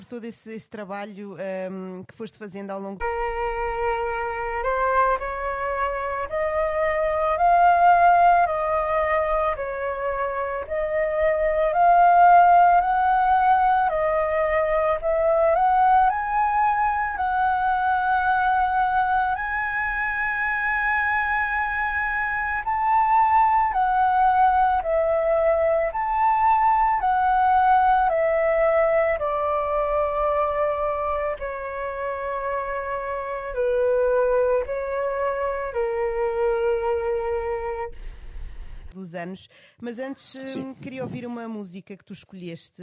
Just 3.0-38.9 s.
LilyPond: \new Staff \with { instrumentName = "flute" } { \time 4/4 \tempo 4 = 55 ais'4. c''8 cis''4 dis''4 | f''4 dis''4 cis''4 dis''4 | f''4 fis''4 dis''4 e''8 fis''8 | gis''4 fis''2 gis''4~ |
gis''2 a''4 fis''4 | e''4 a''4 fis''4 e''4 | d''2 cis''2 | b'4 cis''4 ais'2 | }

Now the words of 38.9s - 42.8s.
dos anos. Mas antes um, queria ouvir uma música que tu escolheste,